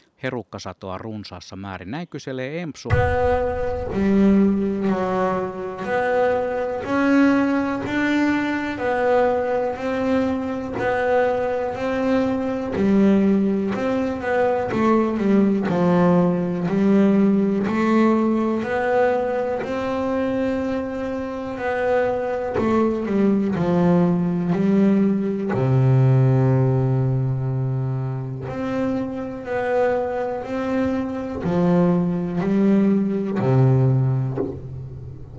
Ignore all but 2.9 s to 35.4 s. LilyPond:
\new Staff \with { instrumentName = "double bass" } { \time 4/4 \tempo 4 = 61 b4 g4 fis4 b4 | cis'4 d'4 b4 c'4 | b4 c'4 g4 c'8 b8 | a8 g8 f4 g4 a4 |
b4 c'2 b4 | a8 g8 f4 g4 c4~ | c2 c'4 b4 | c'4 f4 g4 c4 | }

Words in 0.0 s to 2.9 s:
herukkasatoa runsaassa määrin. Näin kyselee Empsu,